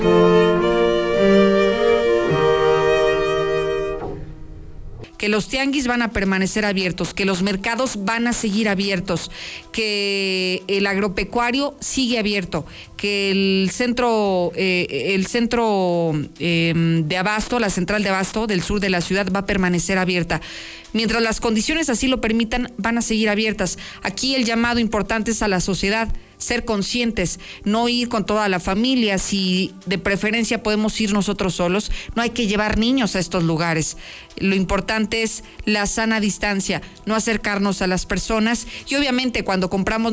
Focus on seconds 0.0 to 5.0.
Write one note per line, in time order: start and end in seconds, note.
0.00 0.59 F3
0.00 1.15 F4
0.00 0.57 A4
0.00 0.59 D#5
0.59 1.16 A#3
0.59 4.04 A#4
0.59 2.30 D5
1.15 1.71 G3
1.15 1.72 G4
1.71 2.28 A#3
1.71 2.02 G#4
2.04 2.31 F4
2.30 4.01 D#3
2.30 4.02 G4
2.30 4.01 D#5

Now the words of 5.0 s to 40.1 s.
que los tianguis van a permanecer abiertos, que los mercados van a seguir abiertos, que el agropecuario sigue abierto, que el centro, eh, el centro eh, de abasto, la central de abasto del sur de la ciudad va a permanecer abierta. Mientras las condiciones así lo permitan, van a seguir abiertas. Aquí el llamado importante es a la sociedad ser conscientes, no ir con toda la familia, si de preferencia podemos ir nosotros solos, no hay que llevar niños a estos lugares. Lo importante es la sana distancia, no acercarnos a las personas y obviamente cuando compramos